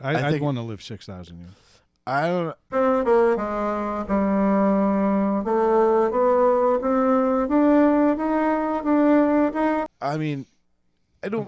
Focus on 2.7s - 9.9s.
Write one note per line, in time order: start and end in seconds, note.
2.72 3.04 C4
3.04 3.36 A#3
3.36 4.04 G#3
4.08 5.44 G3
5.44 6.11 A3
6.11 6.79 B3
6.81 7.48 C4
7.48 8.16 D4
8.16 8.83 D#4
8.83 9.52 D4
9.53 9.86 D#4